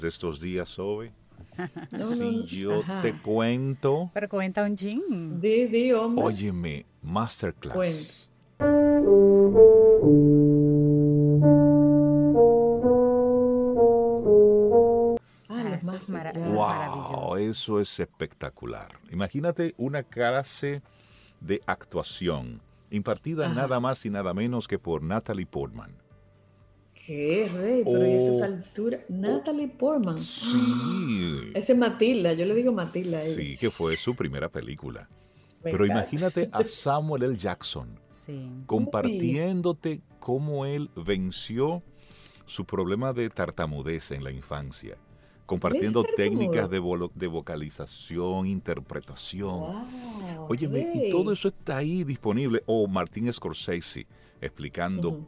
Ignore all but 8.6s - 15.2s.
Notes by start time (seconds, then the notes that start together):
8.60 D4
9.04 G3
9.54 A3
10.02 D3
11.41 D4
12.34 A#3
12.82 B3
13.76 A#3
14.24 G#3
14.71 A#3